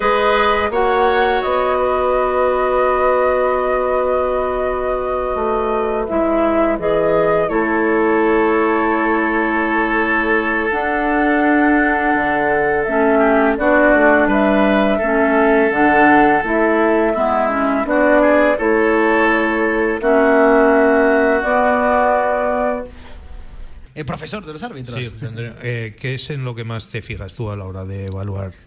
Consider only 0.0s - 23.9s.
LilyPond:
<<
  \new Staff \with { instrumentName = "flute" } { \time 4/4 \tempo 4 = 84 dis''4 fis''4 dis''2~ | dis''1~ | dis''8 e''4 dis''4 cis''4.~ | cis''2. fis''4~ |
fis''2 e''4 d''4 | e''2 fis''4 e''4~ | e''4 d''4 cis''2 | e''2 d''2 | }
  \new Staff \with { instrumentName = "oboe" } { \time 4/4 b'4 cis''4. b'4.~ | b'1~ | b'2~ b'8 a'4.~ | a'1~ |
a'2~ a'8 g'8 fis'4 | b'4 a'2. | e'4 fis'8 gis'8 a'2 | fis'1 | }
  \new Staff \with { instrumentName = "clarinet" } { \time 4/4 gis'4 fis'2.~ | fis'1~ | fis'8 e'4 gis'4 e'4.~ | e'2. d'4~ |
d'2 cis'4 d'4~ | d'4 cis'4 d'4 e'4 | b8 cis'8 d'4 e'2 | cis'2 b2 | }
  \new Staff \with { instrumentName = "bassoon" } { \time 4/4 gis4 ais4 b2~ | b2.~ b8 a8~ | a8 gis4 e4 a4.~ | a2. d'4~ |
d'4 d4 a4 b8 a8 | g4 a4 d4 a4 | gis4 b4 a2 | ais2 b2 | }
>>